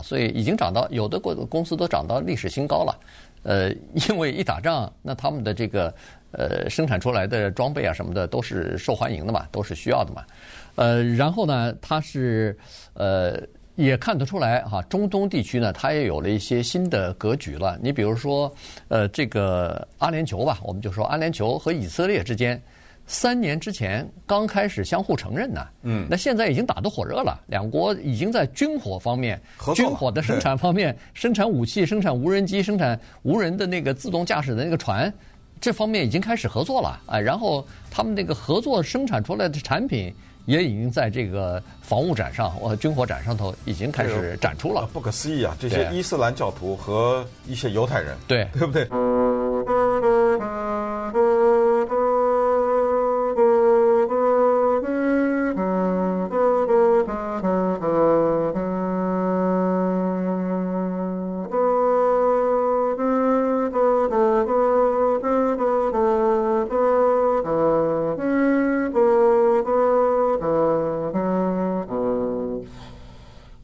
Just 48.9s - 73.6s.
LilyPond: \new Staff \with { instrumentName = "bassoon" } { \time 4/4 \tempo 4 = 81 b,4 b8 ais8 gis4 ais4 | b2 ais4 b4 | cis'4 fis4 b8 ais8 gis8 fis8 | e4 fis2.~ |
fis4 b2 c'4 | b8 a8 b4 c'8 b8 a4 | b4 e4 cis'4 ais4 | b4 e4 fis4 b,4 | }